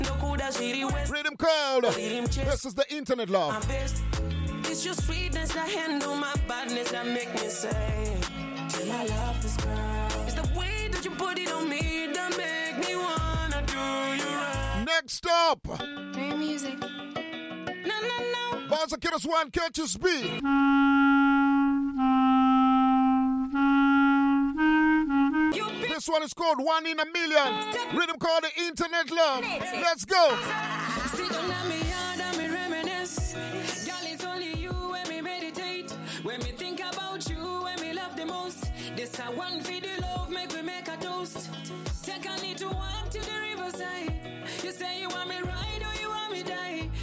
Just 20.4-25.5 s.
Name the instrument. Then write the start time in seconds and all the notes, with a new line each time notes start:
clarinet
20.40 C#4
21.94 C4
23.50 C#4
24.54 D#4
25.05 C#4
25.30 D#4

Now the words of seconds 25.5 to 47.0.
This one is called One in a Million. Rhythm called the internet love. Let's go. Sit down at me yard and me reminisce. Girl, it's only you when me meditate. When me think about you, when me love the most. This a one for the love, make we make a toast. Take a little walk to the riverside. You say you want me ride or you want me die.